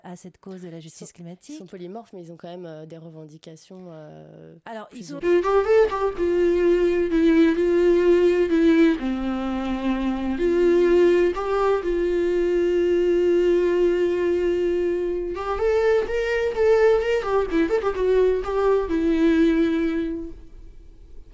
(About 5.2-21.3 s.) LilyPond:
\new Staff \with { instrumentName = "viola" } { \time 4/4 \tempo 4 = 127 f'8 g'8 a'8 g'8 f'2 | e'4 f'2 e'4 | c'2. f'4~ | f'4 g'4 f'2~ |
f'1~ | f'4. g'8 a'4 ais'4 | a'4 ais'8 g'8 e'8 a'16 g'16 fis'4 | g'4 e'2. | }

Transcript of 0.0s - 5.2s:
à cette cause de la justice ils sont, climatique. Ils sont polymorphes, mais ils ont quand même des revendications Alors, plus ils ont...